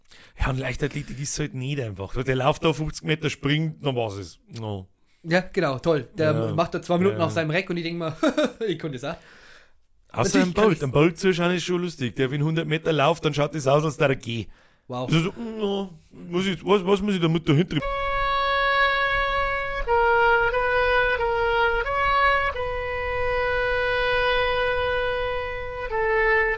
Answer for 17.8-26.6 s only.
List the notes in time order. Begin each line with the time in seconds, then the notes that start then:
17.80 C#5
19.87 A#4
20.52 B4
21.18 A#4
21.84 C#5
22.54 B4
25.90 A4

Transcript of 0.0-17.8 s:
ja, und Leichtathletik ist halt nicht einfach. Der läuft da 50 Meter, springt, dann war's es. No. Ja, genau, toll. Der Ja. macht da zwei Minuten Ja. auf seinem Reck und ich denke mal, ich konnte es auch. Außer ein Bolt. Ein Bolt zuschauen ist schon lustig. Der, wenn 100 Meter läuft, dann schaut das aus, als der er geht. Wow. So, no, muss ich, was, was muss ich damit dahinter?